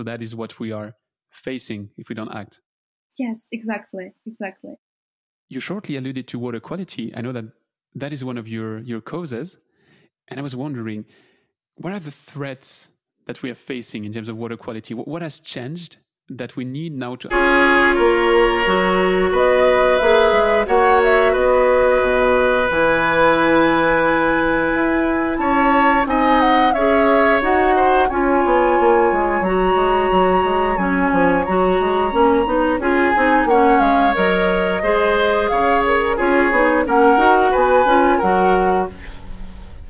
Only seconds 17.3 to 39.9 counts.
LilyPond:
<<
  \new Staff \with { instrumentName = "flute" } { \time 4/4 \tempo 4 = 89 cis''2. dis''4 | e''4 fis''8 e''8 dis''2 | gis''1 | a''4 gis''8 fis''8 e''4 fis''4 |
gis''2 ais''2 | gis''4 ais''2 gis''4 | fis''8 f''8 dis''2 f''8 ais'8 | cis''4 fis''4 gis''4 fis''4 | }
  \new Staff \with { instrumentName = "oboe" } { \time 4/4 gis'4 ais'2 b'4~ | b'4 cis''4 b'2~ | b'1 | cis''4 dis''4 cis''4. c''8 |
cis''1~ | cis''2. gis'4 | cis''2 c''4 cis''4 | gis'4 ais'4 b'4 ais'4 | }
  \new Staff \with { instrumentName = "clarinet" } { \time 4/4 f'2 fis'2 | gis'4 fis'2. | e'1~ | e'4 dis'4 gis'4 fis'4 |
f'2 fis'2 | cis'4 fis'4 cis'8 dis'8 f'8 dis'8 | cis'4 ais'4 gis'2 | f'8 dis'8 cis'8 fis'4 f'8 fis'4 | }
  \new Staff \with { instrumentName = "bassoon" } { \time 4/4 cis'4 ais4 fis4 b4 | ais8 gis8 ais4 b4 b,4 | e2. e'4 | cis'4 c'4 cis'4 dis'4 |
cis'8 b8 ais8 gis8 fis8 gis8 fis8 gis8 | fis8 f8 fis8 gis8 ais8 b8 cis'8 c'8 | ais8 gis8 fis4 gis4 cis4 | cis'8 b8 ais8 dis'8 b8 cis'8 fis4 | }
>>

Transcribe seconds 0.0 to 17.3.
that is what we are facing if we don't act. Yes, exactly, exactly. You shortly alluded to water quality. I know that that is one of your your causes, and I was wondering, what are the threats that we are facing in terms of water quality? What, has changed that we need now to